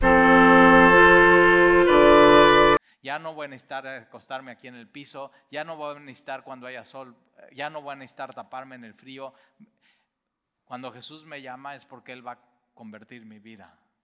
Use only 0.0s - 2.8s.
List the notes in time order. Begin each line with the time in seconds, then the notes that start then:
0.01 F3 C4 A4 C5
0.92 F4
1.86 D3 B4 D5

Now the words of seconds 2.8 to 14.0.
ya no voy a necesitar acostarme aquí en el piso, ya no voy a necesitar cuando haya sol, ya no voy a necesitar taparme en el frío. Cuando Jesús me llama es porque Él va a convertir mi vida,